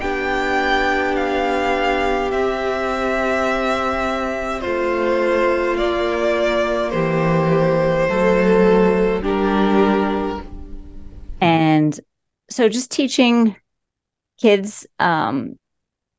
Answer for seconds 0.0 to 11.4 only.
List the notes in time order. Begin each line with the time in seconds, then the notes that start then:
0.00 B3 D4 G4 G5
1.16 F5
2.31 C4 E5
4.61 A3 F4 C5
5.76 A#3 D5
6.90 E3 G4 C5
8.08 F#3 A3 A4
9.22 G3 D4 G4 A#4